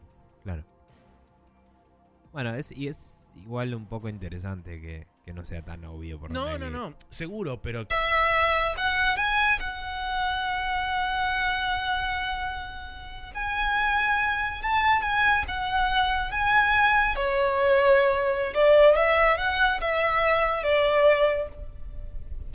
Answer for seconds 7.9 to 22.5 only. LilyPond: \new Staff \with { instrumentName = "violin" } { \time 4/4 \tempo 4 = 141 e''2 fis''4 gis''4 | fis''1~ | fis''1~ | fis''8. gis''2. a''16~ |
a''8. gis''4 fis''2 gis''16~ | gis''4.~ gis''16 cis''2~ cis''16~ | cis''4 d''4 e''4 fis''4 | e''2 d''2 | }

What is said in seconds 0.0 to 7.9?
Claro. Bueno, es, y es igual un poco interesante que, que no sea tan obvio por No, no, no, seguro, pero